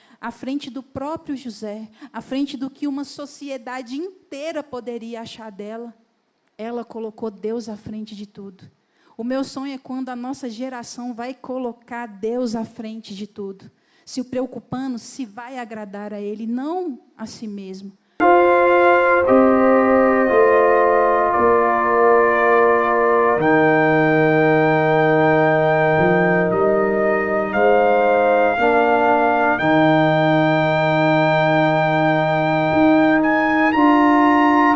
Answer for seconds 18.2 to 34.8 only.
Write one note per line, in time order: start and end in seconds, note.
18.20 19.24 F4
18.20 19.25 F4
18.20 21.32 C5
18.20 19.23 F5
19.26 20.30 C4
19.26 20.28 G4
19.26 21.32 D#5
20.28 21.33 A3
20.28 23.38 F4
21.32 23.37 A#3
21.32 27.53 A#4
21.32 23.39 D5
23.37 25.95 D#3
23.37 28.57 D#4
23.37 26.51 G5
25.98 26.50 F3
26.51 27.53 G3
26.51 27.53 D#5
27.53 28.57 G#3
27.53 28.56 C5
27.53 29.58 F5
28.56 29.60 A#3
28.56 29.59 D4
28.56 34.76 A#4
29.58 32.70 D#3
29.58 33.73 D#4
29.58 33.20 G5
32.72 33.74 D#4
33.22 33.72 G#5
33.72 34.76 D4
33.72 34.76 F4
33.72 34.75 A#5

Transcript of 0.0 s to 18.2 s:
à frente do próprio José, à frente do que uma sociedade inteira poderia achar dela. Ela colocou Deus à frente de tudo. O meu sonho é quando a nossa geração vai colocar Deus à frente de tudo, se preocupando se vai agradar a Ele, não a si mesmo.